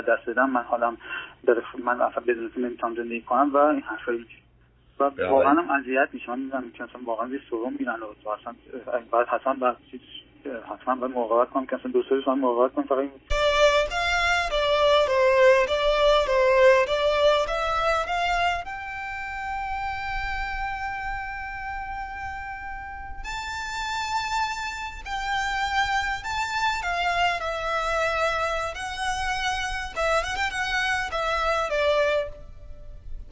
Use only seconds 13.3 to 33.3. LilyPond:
\new Staff \with { instrumentName = "violin" } { \time 4/4 \tempo 4 = 101 d''4 f''4 d''4 c''4 | d''4 c''4 d''4 e''4 | f''4 g''2.~ | g''1~ |
g''8. a''2. g''16~ | g''4.~ g''16 a''4 f''4 e''16~ | e''2 fis''2 | e''8 fis''16 g''16 fis''4 e''4 d''4 | }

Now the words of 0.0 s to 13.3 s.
دست بدم من حالم من اصلا بدون نمی‌تونم زندگی کنم و این حرفایی و بله. واقعا هم اذیت میشه. من می‌دونم که اصلا واقعا یه سرم میرن و اصلا باید حتما باید حتما باید مقاومت کنم که اصلا دو سه روز کنم فقط